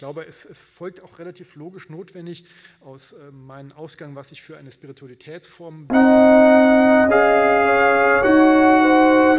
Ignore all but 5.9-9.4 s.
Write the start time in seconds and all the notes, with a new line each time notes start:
5.90 C4 D#4 D#5 F#5
7.05 C#4 G#4 F5
7.64 C#5
8.22 D#4 F#4 F#5
8.80 C5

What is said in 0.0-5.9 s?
glaube, es, es folgt auch relativ logisch notwendig aus äh, meinem Ausgang, was ich für eine Spiritualitätsform,